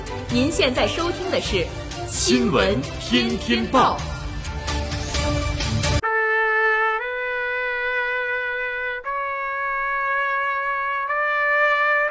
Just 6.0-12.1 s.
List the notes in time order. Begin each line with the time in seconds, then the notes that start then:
6.02 A4
6.99 B4
9.04 C#5
11.08 D5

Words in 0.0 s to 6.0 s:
您现在收听的是《新闻天天报》。